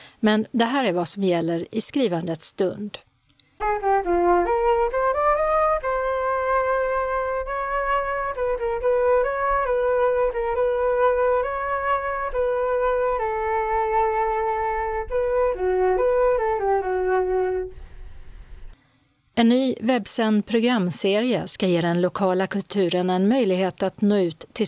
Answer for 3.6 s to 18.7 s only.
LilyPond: \new Staff \with { instrumentName = "flute" } { \time 4/4 \tempo 4 = 136 gis'8 g'8 f'4 ais'4 c''8 d''8 | dis''4 c''2.~ | c''8. cis''2 b'8 ais'8 b'16~ | b'8. cis''4 b'4. ais'8 b'16~ |
b'4.~ b'16 cis''2 b'16~ | b'4.~ b'16 a'2~ a'16~ | a'2 b'4 fis'4 | b'4 a'8 g'8 fis'2 | }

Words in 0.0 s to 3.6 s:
Men det här är vad som gäller i skrivandets stund.